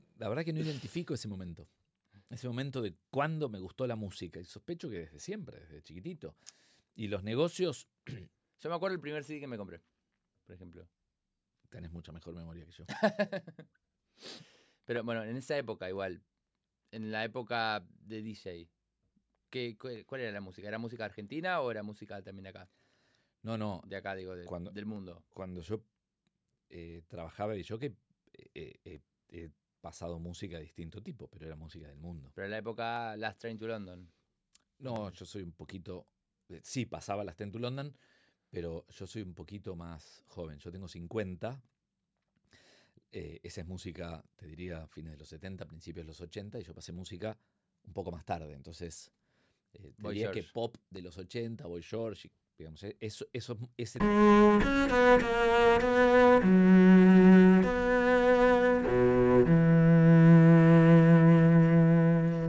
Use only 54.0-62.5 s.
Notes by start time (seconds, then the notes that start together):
54.00 G#3
54.63 C#4
54.89 B3
55.20 A#3
55.80 B3
56.42 F#3
57.63 B3
58.87 B2
59.45 E3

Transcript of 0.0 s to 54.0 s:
La verdad que no identifico ese momento. Ese momento de cuándo me gustó la música. Y sospecho que desde siempre, desde chiquitito. Y los negocios, Yo me acuerdo el primer CD que me compré, por ejemplo. tenés mucha mejor memoria que yo. Pero bueno, en esa época igual, en la época de DJ, ¿qué, cu- ¿cuál era la música? ¿Era música argentina o era música también de acá? No, no. De acá, digo, de- Cuando- del mundo. Cuando yo eh, trabajaba de que he pasado música de distinto tipo, pero era música del mundo. Pero en la época Last Train to London. No, yo soy un poquito. eh, Sí, pasaba las Ten to London, pero yo soy un poquito más joven. Yo tengo 50. Eh, esa es música, te diría, fines de los 70, principios de los 80, y yo pasé música un poco más tarde. Entonces, eh, Boy diría que pop de los 80, Boy George, digamos, eh, eso, eso, ese